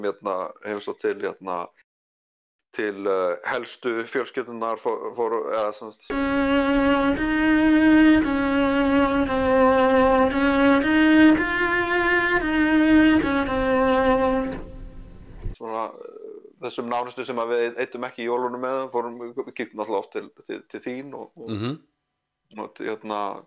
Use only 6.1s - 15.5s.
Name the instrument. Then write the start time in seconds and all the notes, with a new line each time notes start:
cello
6.10 C#4
7.17 D#4
8.23 C#4
9.27 C4
10.31 C#4
10.82 D#4
11.38 F4
12.40 D#4
13.22 C#4
13.46 C4